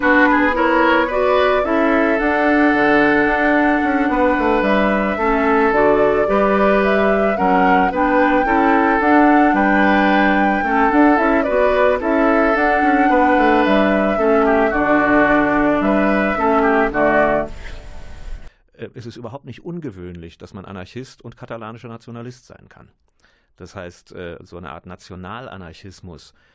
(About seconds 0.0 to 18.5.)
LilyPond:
<<
  \new Staff \with { instrumentName = "flute" } { \time 4/4 \tempo 4 = 110 b'4 cis''4 d''4 e''4 | fis''1~ | fis''8 e''2 d''4.~ | d''8 e''4 fis''4 g''4.~ |
g''8 fis''4 g''2~ g''8 | fis''8 e''8 d''4 e''4 fis''4~ | fis''4 e''2 d''4~ | d''4 e''2 d''4 | }
  \new Staff \with { instrumentName = "oboe" } { \time 4/4 fis'8 gis'8 ais'4 b'4 a'4~ | a'2.~ a'8 b'8~ | b'4. a'2 b'8~ | b'4. ais'4 b'4 a'8~ |
a'4. b'2 a'8~ | a'4 b'4 a'2 | b'2 a'8 g'8 fis'4~ | fis'4 b'4 a'8 g'8 fis'4 | }
  \new Staff \with { instrumentName = "clarinet" } { \time 4/4 d'4 e'4 fis'4 e'4 | d'1~ | d'4. cis'4 fis'4 g'8~ | g'4. cis'4 d'4 e'8~ |
e'8 d'2. cis'8 | d'8 e'8 fis'4 e'4 d'4~ | d'2 cis'4 d'4~ | d'2 cis'4 a4 | }
  \new Staff \with { instrumentName = "bassoon" } { \time 4/4 b2. cis'4 | d'4 d4 d'4 cis'8 b8 | a8 g4 a4 d4 g8~ | g4. fis4 b4 cis'8~ |
cis'8 d'4 g2 a8 | d'8 cis'8 b4 cis'4 d'8 cis'8 | b8 a8 g4 a4 d4~ | d4 g4 a4 d4 | }
>>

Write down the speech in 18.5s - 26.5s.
äh, ist es überhaupt nicht ungewöhnlich, dass man Anarchist und katalanischer Nationalist sein kann. Das heißt, äh, so eine Art Nationalanarchismus